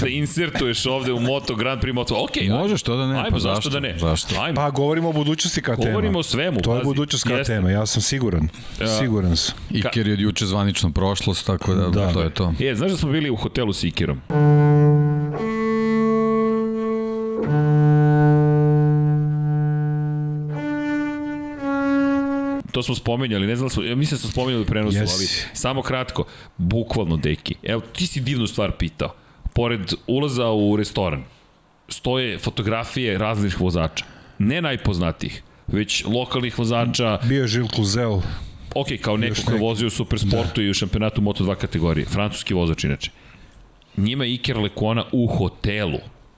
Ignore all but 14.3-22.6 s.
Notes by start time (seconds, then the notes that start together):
14.30 D3
15.38 A3
17.45 D3
20.55 D4
21.57 C#4